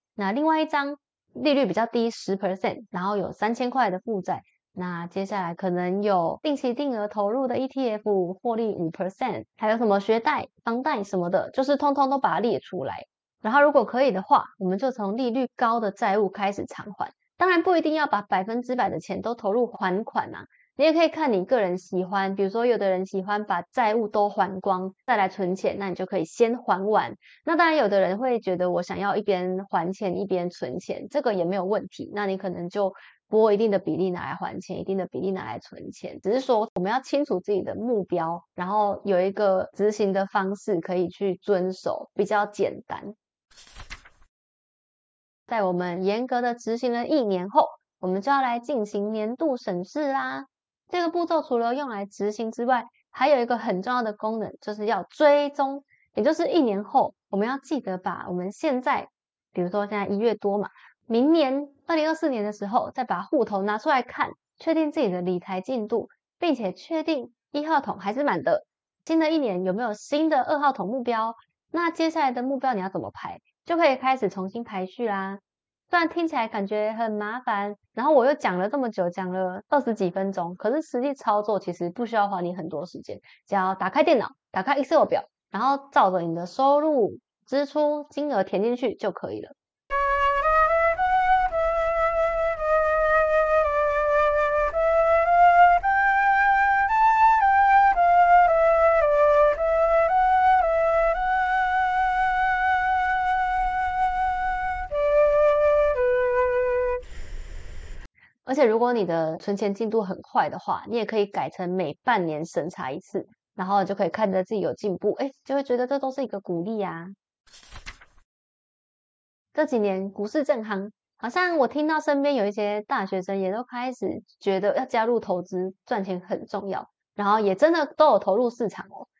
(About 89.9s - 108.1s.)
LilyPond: \new Staff \with { instrumentName = "flute" } { \time 4/4 \tempo 4 = 112 cis''4 dis''8 e''8 fis''4 e''4~ | e''4 dis''2 d''4~ | d''4 e''4 f''4 g''4~ | g''4 a''4 g''4 f''4 |
e''4 d''4 e''4 fis''4 | e''4 fis''2.~ | fis''1 | d''2 b'2 | }